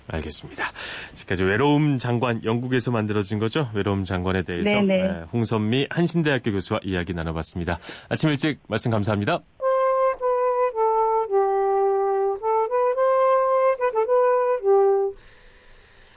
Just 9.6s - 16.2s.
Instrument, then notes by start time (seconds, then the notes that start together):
saxophone
9.60 C5
10.19 B4
10.72 A4
11.26 G4
12.40 A4
12.68 B4
12.94 C5
13.78 B4
13.92 A4
14.05 B4
14.59 G4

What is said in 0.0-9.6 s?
알겠습니다. 지금까지 외로움 장관 영국에서 만들어진 거죠. 외로움 장관에 대해서 네네. 네, 홍선미 한신대학교 교수와 이야기 나눠봤습니다. 아침 일찍 말씀 감사합니다.